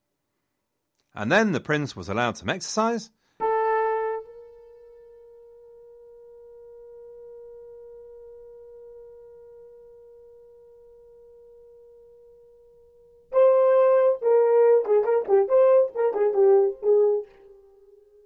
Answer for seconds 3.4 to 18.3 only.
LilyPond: \new Staff \with { instrumentName = "horn" } { \time 4/4 \tempo 4 = 139 a'2 ais'2~ | ais'1~ | ais'1~ | ais'1~ |
ais'1~ | ais'2. c''4~ | c''4 ais'4. gis'8 ais'8 g'8 | c''4 ais'8 gis'8 g'4 gis'4 | }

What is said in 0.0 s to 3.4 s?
And then the prince was allowed some exercise, a